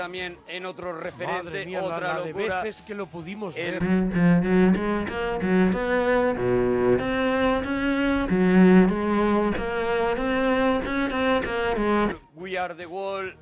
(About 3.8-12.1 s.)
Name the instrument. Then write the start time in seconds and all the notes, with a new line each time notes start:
cello
3.80 F#3
4.14 F3
4.42 F#3
4.75 G#3
5.08 A#3
5.41 F#3
5.72 B3
6.37 B2
6.99 C4
7.64 C#4
8.29 F#3
8.88 G#3
9.57 A#3
10.17 C4
10.85 C#4
11.10 C4
11.45 A#3
11.76 G#3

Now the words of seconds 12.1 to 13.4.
ver. We Are the Wall